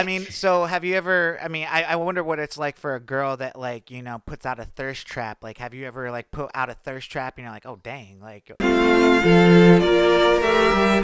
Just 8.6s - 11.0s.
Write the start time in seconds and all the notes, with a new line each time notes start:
8.60 A3 C4 F4 F5
9.20 F3 F4 A4
9.79 A#3 A#4 D5
10.41 A3 G4 E5
10.72 G3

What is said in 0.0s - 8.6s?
mean, so have you ever? I mean, I, I wonder what it's like for a girl that like you know puts out a thirst trap. Like, have you ever like put out a thirst trap and you're like, oh dang, like